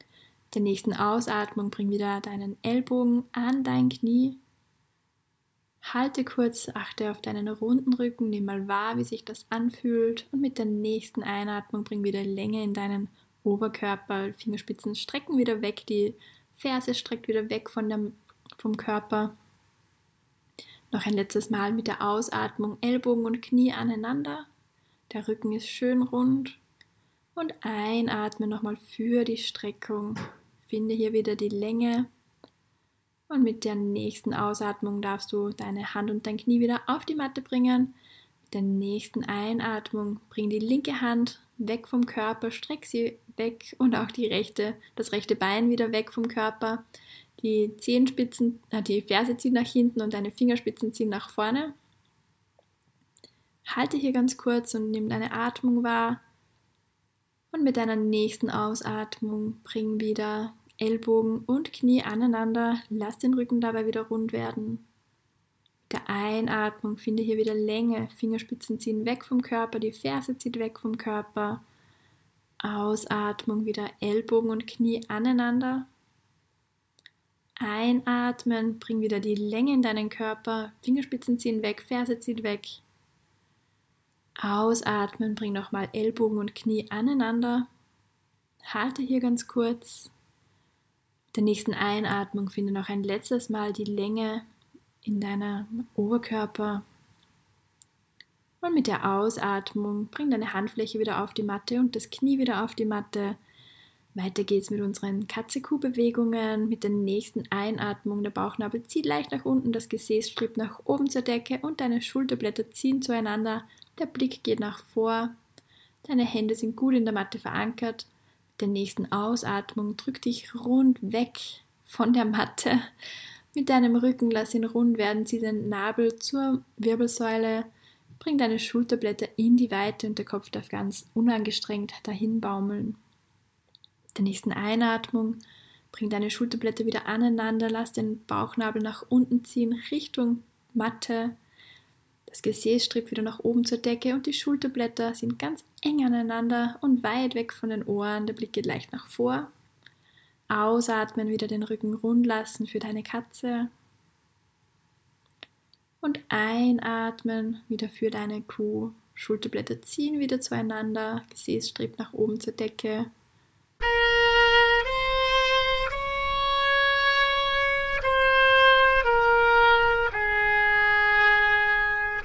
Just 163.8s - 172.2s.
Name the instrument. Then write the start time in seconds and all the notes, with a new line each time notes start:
oboe
163.82 A#4
164.84 C5
165.90 C#5
168.02 C5
169.04 A#4
170.12 G#4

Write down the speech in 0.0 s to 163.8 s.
Der nächsten Ausatmung bring wieder deinen Ellbogen an dein Knie Halte kurz, achte auf deinen runden Rücken, nimm mal wahr, wie sich das anfühlt und mit der nächsten Einatmung bring wieder Länge in deinen Oberkörper, Fingerspitzen strecken wieder weg, die Ferse streckt wieder weg von dem, vom Körper. Noch ein letztes Mal mit der Ausatmung Ellbogen und Knie aneinander. Der Rücken ist schön rund. Und einatme nochmal für die Streckung. Finde hier wieder die Länge und mit der nächsten Ausatmung darfst du deine Hand und dein Knie wieder auf die Matte bringen. Mit der nächsten Einatmung bring die linke Hand weg vom Körper, streck sie weg und auch die rechte, das rechte Bein wieder weg vom Körper. Die Zehenspitzen, äh, die Ferse ziehen nach hinten und deine Fingerspitzen ziehen nach vorne. Halte hier ganz kurz und nimm deine Atmung wahr. Und mit deiner nächsten Ausatmung bring wieder Ellbogen und Knie aneinander. Lass den Rücken dabei wieder rund werden. Mit der Einatmung finde hier wieder Länge. Fingerspitzen ziehen weg vom Körper, die Ferse zieht weg vom Körper. Ausatmung wieder Ellbogen und Knie aneinander. Einatmen, bring wieder die Länge in deinen Körper. Fingerspitzen ziehen weg, Ferse zieht weg. Ausatmen, bring nochmal Ellbogen und Knie aneinander. Halte hier ganz kurz der nächsten Einatmung finde noch ein letztes Mal die Länge in deiner Oberkörper. Und mit der Ausatmung bring deine Handfläche wieder auf die Matte und das Knie wieder auf die Matte. Weiter geht's mit unseren Katze-Kuh-Bewegungen. Mit der nächsten Einatmung der Bauchnabel zieht leicht nach unten, das Gesäß strebt nach oben zur Decke und deine Schulterblätter ziehen zueinander. Der Blick geht nach vor. Deine Hände sind gut in der Matte verankert der nächsten Ausatmung drück dich rund weg von der Matte. Mit deinem Rücken lass ihn rund werden, zieh den Nabel zur Wirbelsäule, bring deine Schulterblätter in die Weite und der Kopf darf ganz unangestrengt dahin baumeln. Der nächsten Einatmung bring deine Schulterblätter wieder aneinander, lass den Bauchnabel nach unten ziehen, Richtung Matte. Das Gesäß strebt wieder nach oben zur Decke und die Schulterblätter sind ganz eng aneinander und weit weg von den Ohren. Der Blick geht leicht nach vor. Ausatmen, wieder den Rücken rund lassen für deine Katze. Und einatmen, wieder für deine Kuh. Schulterblätter ziehen wieder zueinander, Gesäß strebt nach oben zur Decke.